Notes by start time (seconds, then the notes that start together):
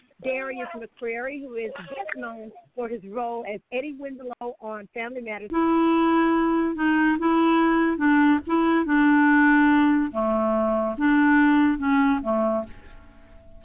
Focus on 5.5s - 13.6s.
5.50 E4
6.75 D#4
7.19 E4
7.97 D4
8.47 E4
8.85 D4
10.11 A3
10.97 D4
11.78 C#4
12.22 A3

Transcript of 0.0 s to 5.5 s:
Darius McCrary, who is best known for his role as Eddie Winslow on Family Matters.